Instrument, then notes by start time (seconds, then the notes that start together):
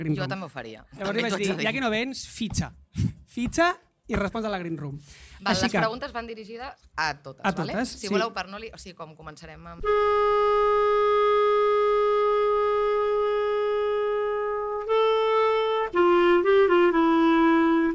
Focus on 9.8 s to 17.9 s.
clarinet
9.83 G#4
14.86 A4
15.93 F4
16.43 G4
16.68 F4
16.91 E4